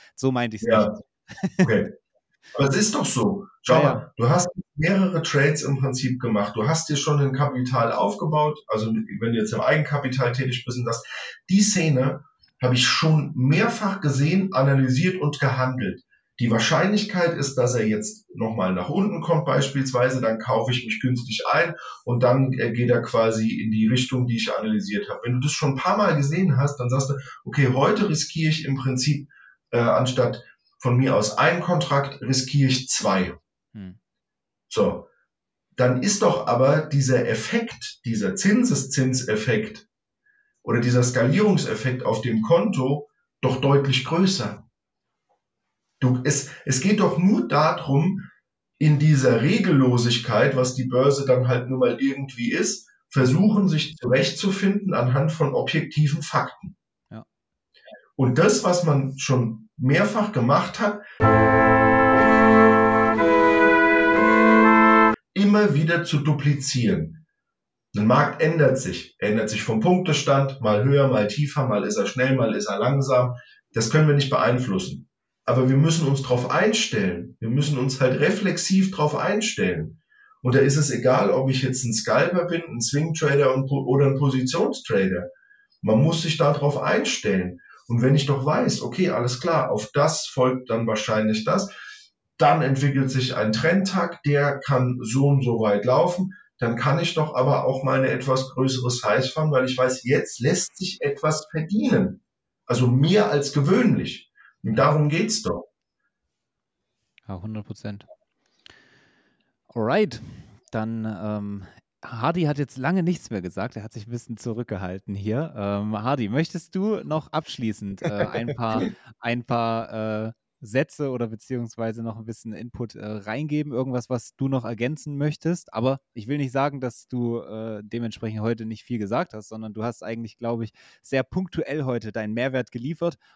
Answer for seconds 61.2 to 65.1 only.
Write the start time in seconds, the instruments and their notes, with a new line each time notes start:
61.20 double bass A2, saxophone C4, trumpet E4 A4
62.19 double bass A3
63.15 double bass G#3, saxophone E4, trumpet B4
64.15 double bass A3, trumpet C5
64.63 trumpet A4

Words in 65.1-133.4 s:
immer wieder zu duplizieren. Ein Markt ändert sich, ändert sich vom Punktestand, mal höher, mal tiefer, mal ist er schnell, mal ist er langsam. Das können wir nicht beeinflussen. Aber wir müssen uns darauf einstellen. Wir müssen uns halt reflexiv darauf einstellen. Und da ist es egal, ob ich jetzt ein Scalper bin, ein Swing Trader oder ein Positionstrader. Man muss sich darauf einstellen. Und wenn ich doch weiß, okay, alles klar, auf das folgt dann wahrscheinlich das, dann entwickelt sich ein Trendtag, der kann so und so weit laufen, dann kann ich doch aber auch mal eine etwas größere Size fahren, weil ich weiß, jetzt lässt sich etwas verdienen. Also mehr als gewöhnlich. Und darum geht's doch. Ja, 100 Prozent. Alright, dann ähm, Hardy hat jetzt lange nichts mehr gesagt. Er hat sich ein bisschen zurückgehalten hier. Ähm, Hardy, möchtest du noch abschließend äh, ein paar, ein paar äh, Sätze oder beziehungsweise noch ein bisschen Input äh, reingeben? Irgendwas, was du noch ergänzen möchtest? Aber ich will nicht sagen, dass du äh, dementsprechend heute nicht viel gesagt hast, sondern du hast eigentlich, glaube ich, sehr punktuell heute deinen Mehrwert geliefert